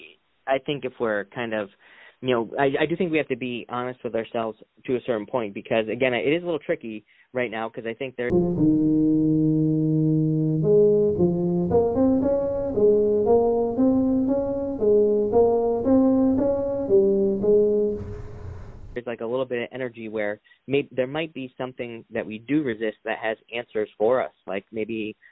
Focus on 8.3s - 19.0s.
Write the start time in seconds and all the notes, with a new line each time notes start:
8.30 F3
8.57 D#3
10.62 G#3
11.17 F3
11.70 A#3
11.95 C4
12.21 C#4
12.75 G#3
13.25 A#3
13.77 C4
14.27 C#4
14.79 G#3
15.32 A#3
15.84 C4
16.37 C#4
16.88 G3
17.41 G#3